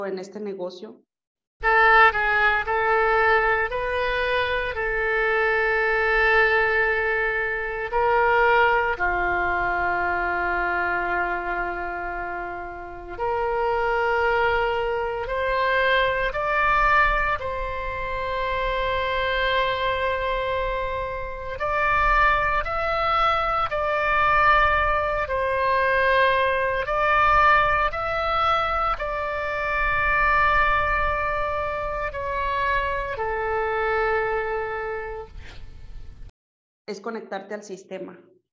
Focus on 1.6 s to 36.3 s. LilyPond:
\new Staff \with { instrumentName = "oboe" } { \time 4/4 \tempo 4 = 57 a'8 gis'8 a'4 b'4 a'4~ | a'2 ais'4 f'4~ | f'2. ais'4~ | ais'4 c''4 d''4 c''4~ |
c''2. d''4 | e''4 d''4. c''4. | d''4 e''4 d''2~ | d''4 cis''4 a'2 | }